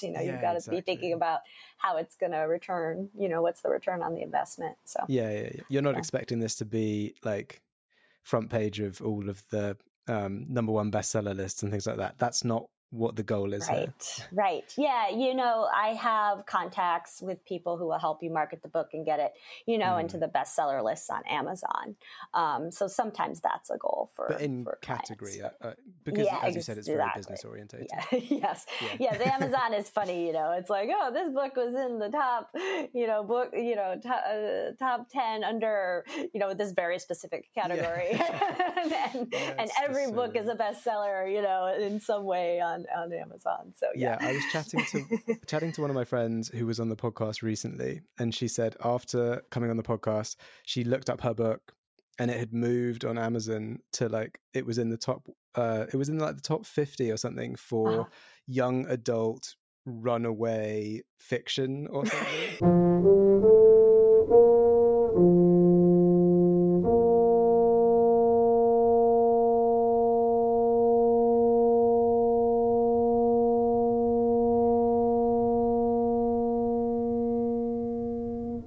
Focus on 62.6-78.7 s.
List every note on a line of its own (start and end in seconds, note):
62.61 63.02 F3
63.02 63.41 G3
63.41 64.26 A3
64.29 65.14 A#3
65.14 66.83 F3
66.84 78.67 A#3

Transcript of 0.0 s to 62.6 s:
You know, yeah, you've got to exactly. be thinking about how it's going to return. You know, what's the return on the investment? So yeah, yeah, yeah. you're not expecting this to be like front page of all of the um, number one bestseller lists and things like that. That's not what the goal is. Right, here. right. Yeah, you know, I have contacts with people who will help you market the book and get it, you know, mm. into the bestseller lists on Amazon. Um, so sometimes that's a goal for. But in for category, uh, uh, because yeah, as you said, it's very business oriented. Yeah. yes, yeah. yeah. The Amazon is funny. You know, it's like, oh, this book was in the top, you know, book, you know, top, uh, top ten under, you know, this very specific category, yeah. and, and every book is a bestseller, you know, in some way on on, on Amazon. So yeah. yeah, I was chatting to chatting to one of my friends who was on the podcast recently, and she said after coming on the podcast, she looked up her book and it had moved on Amazon to like it was in the top uh it was in like the top 50 or something for uh-huh. young adult runaway fiction or something.